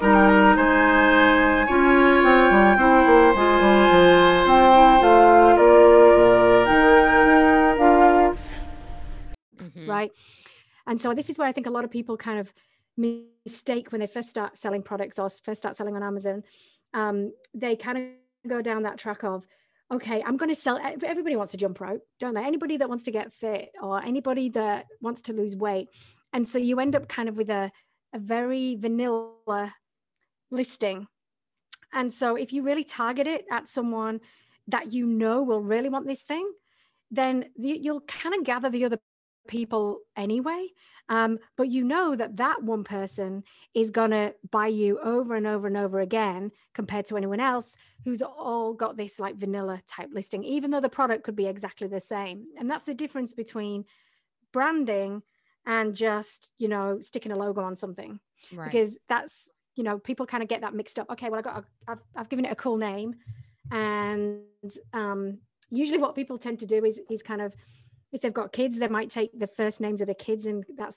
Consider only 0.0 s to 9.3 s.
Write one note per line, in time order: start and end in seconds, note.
0.00 0.56 G3
0.00 1.67 D#4
0.00 0.56 A#4
0.00 0.14 A#5
0.14 0.28 G5
0.28 0.56 A#5
0.56 1.67 G#3
0.56 1.66 C5
0.56 2.23 G#5
1.66 2.23 C#4
1.66 2.78 F4
1.66 2.77 C#5
2.23 2.50 C4
2.23 3.34 G5
2.50 2.76 G3
2.76 3.03 C4
2.76 3.33 E4
2.76 5.55 C5
3.06 3.34 A#3
3.35 3.60 G#3
3.35 4.73 F4
3.35 4.46 G#5
3.60 3.87 G3
3.90 4.44 F3
4.44 5.00 C4
4.44 5.02 G5
4.73 4.99 E4
4.99 5.56 A3
4.99 6.64 F4
4.99 5.56 F5
5.56 6.13 A#3
5.56 8.34 A#4
5.56 6.65 D5
6.13 6.69 A#2
6.64 7.24 D#3
6.64 7.75 D#4
6.64 7.76 G5
7.24 7.77 D#4
7.77 8.32 D4
7.77 8.34 F4
7.77 8.33 F5